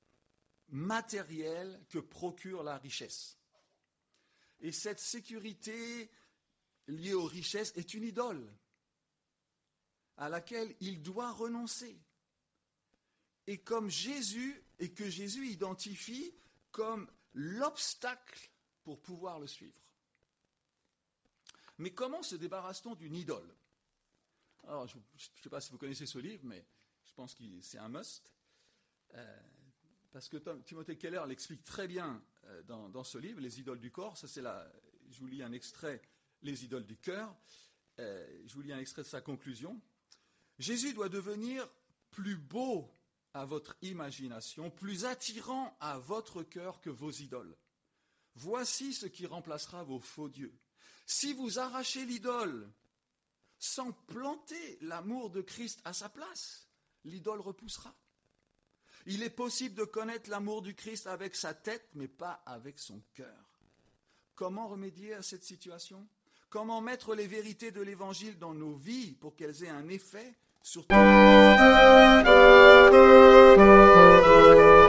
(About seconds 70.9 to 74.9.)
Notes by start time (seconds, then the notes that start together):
70.90 G3 D4 B4 G5
71.56 C4 D#5
72.24 B3 G4 D5 F5
72.89 C4 C5 D#5
73.55 G3 B4 D5
73.93 F3
74.22 E3 G#4 E5
74.57 D5